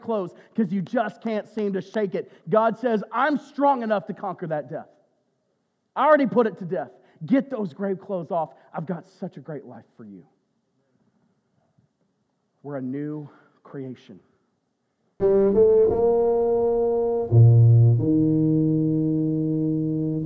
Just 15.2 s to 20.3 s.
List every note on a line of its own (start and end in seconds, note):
15.20 15.54 G3
15.54 15.88 A3
15.90 17.29 A#3
17.30 17.98 A#2
17.98 20.25 D#3